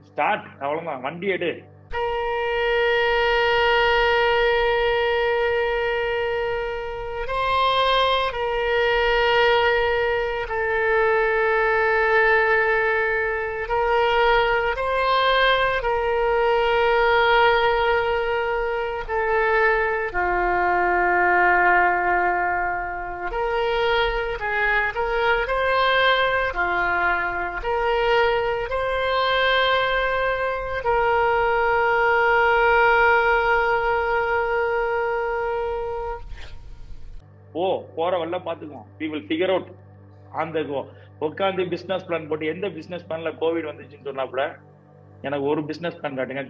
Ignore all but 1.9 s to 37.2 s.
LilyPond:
\new Staff \with { instrumentName = "oboe" } { \time 4/4 \tempo 4 = 56 ais'1~ | ais'4 c''4 ais'2 | a'2. ais'4 | c''4 ais'2. |
a'4 f'2. | ais'4 gis'8 ais'8 c''4 f'4 | ais'4 c''2 ais'4~ | ais'1 | }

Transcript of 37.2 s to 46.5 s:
ஓ போற வல்ல பாத்துக்குவோம் வி வில் ஃபிகர் அவுட் அந்த உட்காந்து பிசினஸ் பிளான் போட்டு எந்த பிசினஸ் பிளான்ல கோவிட் வந்துச்சுன்னு சொன்னாப்புல எனக்கு ஒரு பிசினஸ் பிளான் காட்டுங்க.